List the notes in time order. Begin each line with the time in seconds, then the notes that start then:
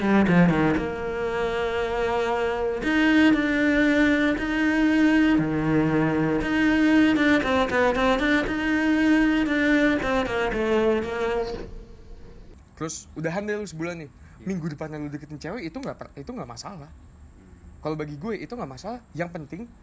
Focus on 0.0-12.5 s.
0.00 G3
0.28 F3
0.49 D#3
0.76 A#3
2.83 D#4
3.33 D4
4.38 D#4
5.38 D#3
6.41 D#4
7.16 D4
7.43 C4
7.70 B3
7.95 C4
8.19 D4
8.47 D#4
9.46 D4
10.02 C4
10.26 A#3
10.52 A3
11.02 A#3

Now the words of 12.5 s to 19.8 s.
terus udahan deh lu sebulan nih. Minggu depannya lu deketin cewek itu nggak itu nggak masalah. Kalau bagi gue itu nggak masalah. Yang penting